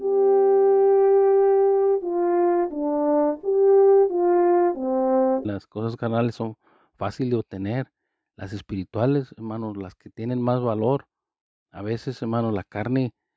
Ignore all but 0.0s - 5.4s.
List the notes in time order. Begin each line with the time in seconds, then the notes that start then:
0.00 G4
2.01 F4
2.70 D4
3.43 G4
4.09 F4
4.74 C4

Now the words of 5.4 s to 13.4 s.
Las cosas carnales son fáciles de obtener. Las espirituales, hermanos, las que tienen más valor, a veces, hermano, la carne,